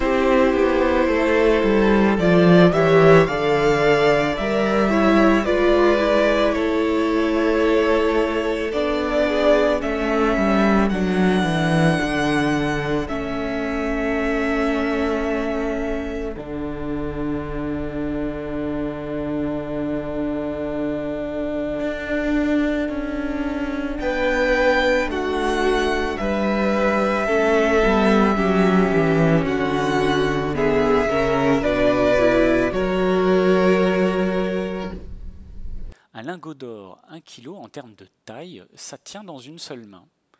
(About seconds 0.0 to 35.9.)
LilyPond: <<
  \new Staff \with { instrumentName = "violin" } { \time 4/4 \tempo 4 = 55 c''2 d''8 e''8 f''4 | e''4 d''4 cis''2 | d''4 e''4 fis''2 | e''2. fis''4~ |
fis''1~ | fis''2 g''4 fis''4 | e''2. fis''4 | e''4 d''4 cis''2 | }
  \new Staff \with { instrumentName = "violin" } { \time 4/4 g'4 a'4. cis''8 d''4~ | d''8 cis''8 b'4 a'2~ | a'8 gis'8 a'2.~ | a'1~ |
a'1~ | a'2 b'4 fis'4 | b'4 a'4 g'4 fis'4 | gis'8 ais'8 b'4 ais'2 | }
  \new Staff \with { instrumentName = "viola" } { \time 4/4 e'2 f'8 g'8 a'4 | ais'8 e'8 f'8 e'2~ e'8 | d'4 cis'4 d'2 | cis'2. d'4~ |
d'1~ | d'1~ | d'4 cis'8 b8 cis'2 | b8 cis'8 d'8 e'8 fis'2 | }
  \new Staff \with { instrumentName = "cello" } { \time 4/4 c'8 b8 a8 g8 f8 e8 d4 | g4 gis4 a2 | b4 a8 g8 fis8 e8 d4 | a2. d4~ |
d1 | d'4 cis'4 b4 a4 | g4 a8 g8 fis8 e8 d4~ | d8 cis8 b,4 fis2 | }
>>